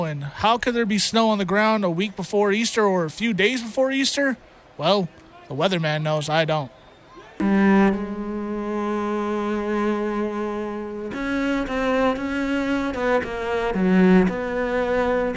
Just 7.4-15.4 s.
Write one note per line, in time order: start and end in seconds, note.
7.40 7.92 G3
7.92 11.11 G#3
11.13 11.66 C#4
11.66 12.16 C4
12.16 12.94 C#4
12.94 13.20 B3
13.23 13.74 A#3
13.74 14.27 F#3
14.28 15.34 B3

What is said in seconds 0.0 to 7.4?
And how could there be snow on the ground a week before Easter or a few days before Easter? Well, the weatherman knows. I don't.